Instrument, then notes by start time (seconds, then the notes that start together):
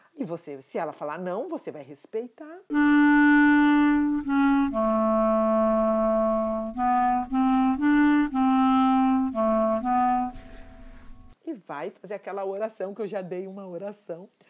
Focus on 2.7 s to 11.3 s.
clarinet
2.70 D4
4.24 C#4
4.71 A3
6.74 B3
7.30 C4
7.77 D4
8.31 C4
9.32 A3
9.80 B3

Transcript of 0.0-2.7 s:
e você, se ela falar não, você vai respeitar